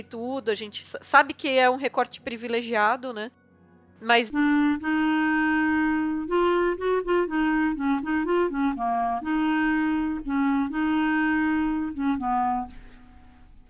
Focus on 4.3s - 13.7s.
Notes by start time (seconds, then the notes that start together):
4.30 D4
4.80 D#4
6.27 F4
6.77 F#4
7.04 F4
7.27 D#4
7.75 C#4
8.02 D#4
8.25 F4
8.49 C#4
8.75 A#3
9.22 D#4
10.25 C#4
10.69 D#4
11.93 C#4
12.18 B3